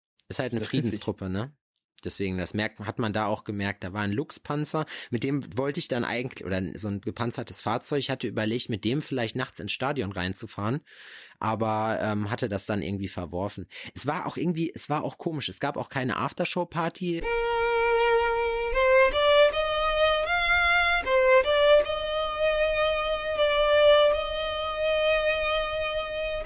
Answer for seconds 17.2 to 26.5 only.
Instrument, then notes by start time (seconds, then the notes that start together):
violin
17.22 A#4
18.72 C5
19.12 D5
19.53 D#5
20.26 F5
21.05 C5
21.43 D5
21.84 D#5
23.37 D5
24.13 D#5